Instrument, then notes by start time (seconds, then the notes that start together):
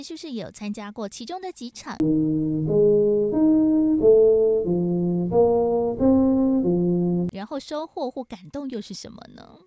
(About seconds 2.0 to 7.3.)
tuba
2.00 D#3
2.68 G#3
3.32 D#4
4.00 A3
4.65 F3
5.31 A#3
5.99 C4
6.63 F3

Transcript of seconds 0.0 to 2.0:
是不是也有参加过其中的几场？